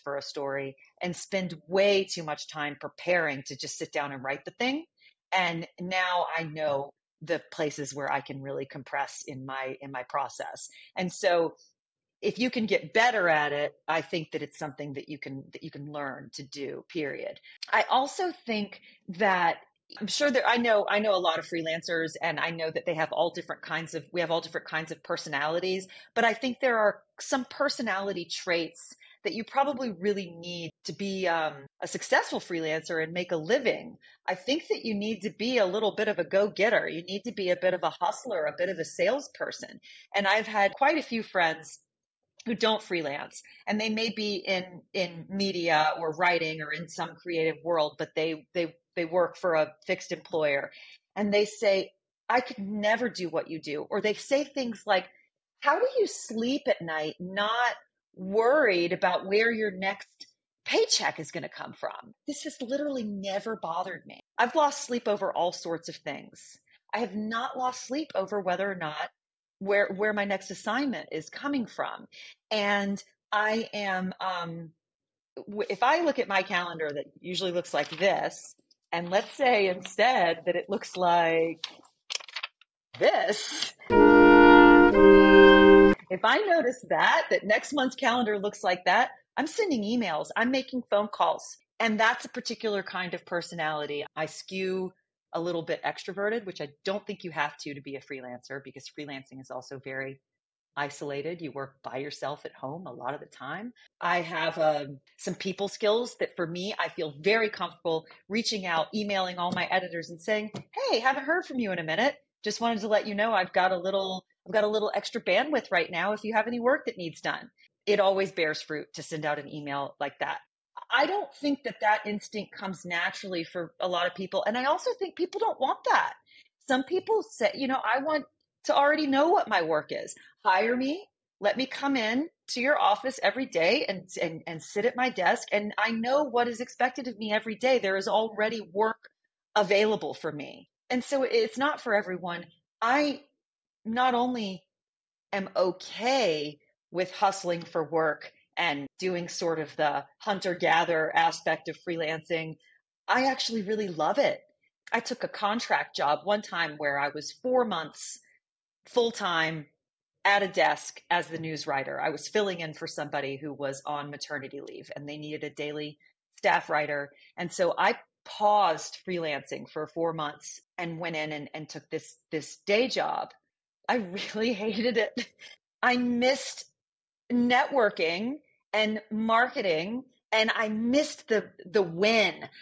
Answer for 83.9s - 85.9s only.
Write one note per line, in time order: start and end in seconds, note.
83.90 84.90 G#3
83.90 84.92 D4
83.90 84.93 F4
83.90 84.92 A#4
84.90 85.92 G3
84.90 85.93 D#4
84.90 85.93 G4
84.90 85.93 C5